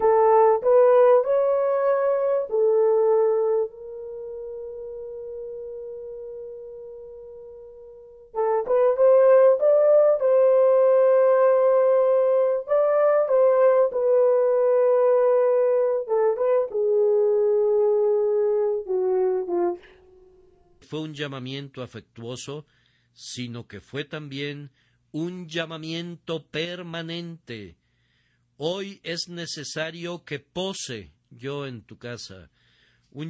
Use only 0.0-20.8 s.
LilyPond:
\new Staff \with { instrumentName = "horn" } { \time 4/4 \tempo 4 = 97 a'4 b'4 cis''2 | a'2 ais'2~ | ais'1~ | ais'4. a'8 b'8 c''4 d''8~ |
d''8 c''2.~ c''8~ | c''8 d''4 c''4 b'4.~ | b'2 a'8 b'8 gis'4~ | gis'2~ gis'8 fis'4 f'8 | }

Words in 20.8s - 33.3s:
fue un llamamiento afectuoso, sino que fue también un llamamiento permanente. Hoy es necesario que pose yo en tu casa. Un